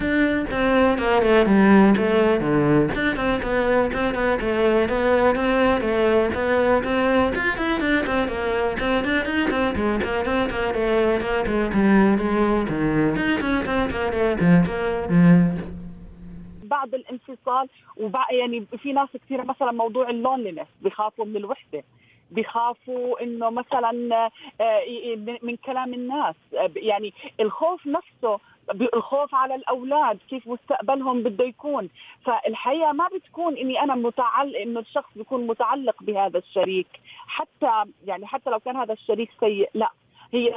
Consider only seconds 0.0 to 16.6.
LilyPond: \new Staff \with { instrumentName = "cello" } { \time 4/4 \tempo 4 = 123 d'4 c'4 ais8 a8 g4 | a4 d4 d'8 c'8 b4 | c'8 b8 a4 b4 c'4 | a4 b4 c'4 f'8 e'8 |
d'8 c'8 ais4 c'8 d'8 dis'8 c'8 | gis8 ais8 c'8 ais8 a4 ais8 gis8 | g4 gis4 dis4 dis'8 cis'8 | c'8 ais8 a8 f8 ais4 f4 | }